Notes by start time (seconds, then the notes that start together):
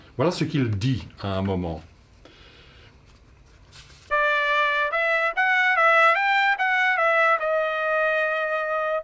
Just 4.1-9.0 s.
4.10 D5
4.91 E5
5.36 F#5
5.76 E5
6.15 G5
6.58 F#5
6.97 E5
7.39 D#5